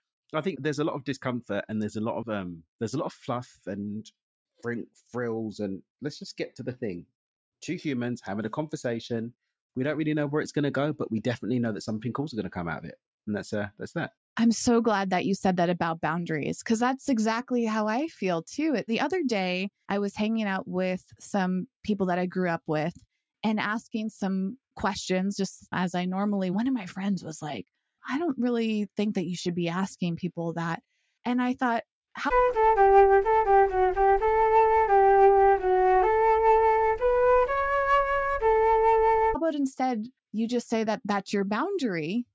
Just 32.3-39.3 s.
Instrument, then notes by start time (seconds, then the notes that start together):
flute
32.30 B4
32.54 A4
32.76 G4
33.24 A4
33.45 G4
33.68 F#4
33.95 G4
34.20 A4
34.87 G4
35.58 F#4
36.02 A4
36.99 B4
37.46 C#5
38.41 A4